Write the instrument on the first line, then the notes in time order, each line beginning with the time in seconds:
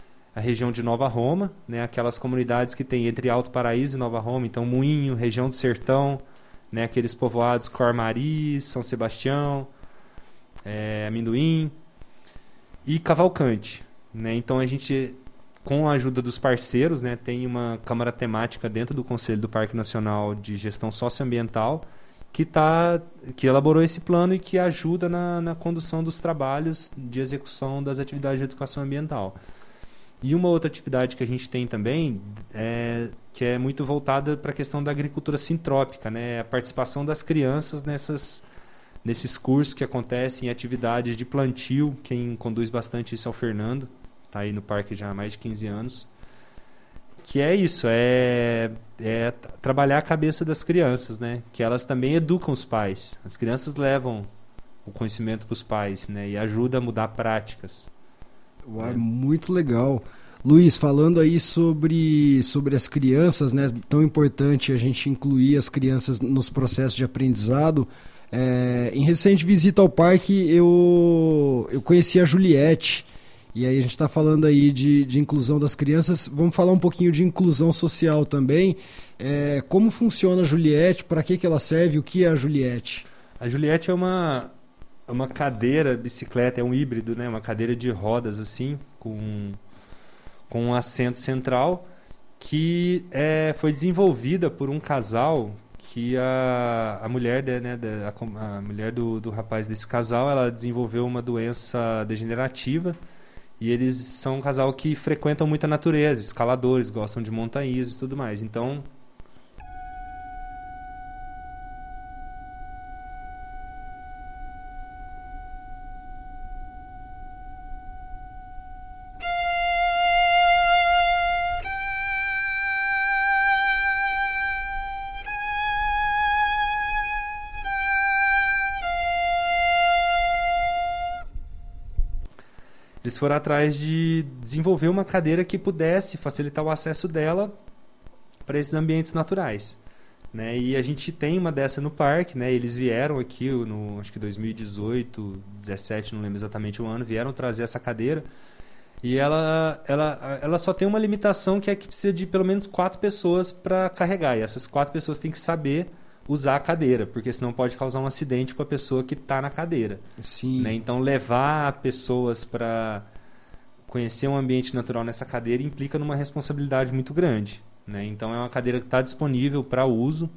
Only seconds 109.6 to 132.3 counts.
violin
109.60 F#5
119.22 F5
121.63 G5
125.25 G#5
127.63 G5
128.82 F5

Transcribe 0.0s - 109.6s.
a região de Nova Roma, né, aquelas comunidades que tem entre Alto Paraíso e Nova Roma, então Moinho, região do Sertão, né? Aqueles povoados Cormari, São Sebastião, é, Amendoim e Cavalcante, né? Então a gente com a ajuda dos parceiros, né, tem uma câmara temática dentro do Conselho do Parque Nacional de Gestão Socioambiental que, tá, que elaborou esse plano e que ajuda na, na condução dos trabalhos de execução das atividades de educação ambiental. E uma outra atividade que a gente tem também, é, que é muito voltada para a questão da agricultura sintrópica, né? a participação das crianças nessas, nesses cursos que acontecem, atividades de plantio. Quem conduz bastante isso é o Fernando, está aí no parque já há mais de 15 anos. Que é isso, é, é trabalhar a cabeça das crianças, né? Que elas também educam os pais. As crianças levam o conhecimento para os pais, né? E ajuda a mudar práticas. Uau, é. Muito legal. Luiz, falando aí sobre, sobre as crianças, né? Tão importante a gente incluir as crianças nos processos de aprendizado. É, em recente visita ao parque, eu, eu conheci a Juliette, e aí a gente está falando aí de, de inclusão das crianças. Vamos falar um pouquinho de inclusão social também. É, como funciona a Juliette? Para que, que ela serve? O que é a Juliette? A Juliette é uma, é uma cadeira bicicleta, é um híbrido, né? Uma cadeira de rodas assim, com, com um assento central, que é, foi desenvolvida por um casal que a, a mulher, né, a, a mulher do, do rapaz desse casal, ela desenvolveu uma doença degenerativa e eles são um casal que frequentam muita natureza, escaladores, gostam de montanhismo e tudo mais. Então,